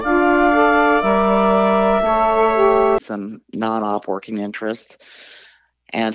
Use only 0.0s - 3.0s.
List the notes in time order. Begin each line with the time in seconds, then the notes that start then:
0.00 D4 F4 D5 F5
0.52 A4
1.01 G3 A#4 E5
2.00 A3 A4 C#5
2.53 G4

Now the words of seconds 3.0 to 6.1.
some non op working interests and